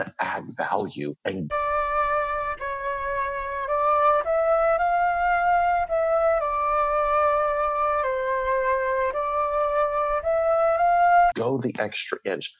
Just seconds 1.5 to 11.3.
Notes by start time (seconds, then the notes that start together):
1.50 D5
2.59 C#5
3.68 D5
4.24 E5
4.77 F5
5.88 E5
6.40 D5
8.03 C5
9.13 D5
10.22 E5
10.77 F5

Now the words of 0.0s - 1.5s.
to add value and